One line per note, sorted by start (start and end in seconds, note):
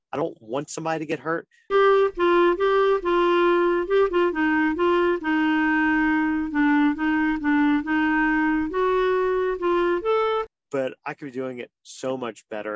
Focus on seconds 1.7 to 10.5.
1.70 2.10 G4
2.16 2.56 F4
2.56 3.00 G4
3.02 3.87 F4
3.87 4.08 G4
4.10 4.31 F4
4.31 4.75 D#4
4.75 5.18 F4
5.21 6.51 D#4
6.51 6.94 D4
6.94 7.38 D#4
7.40 7.83 D4
7.83 8.70 D#4
8.70 9.57 F#4
9.59 10.01 F4
10.01 10.45 A4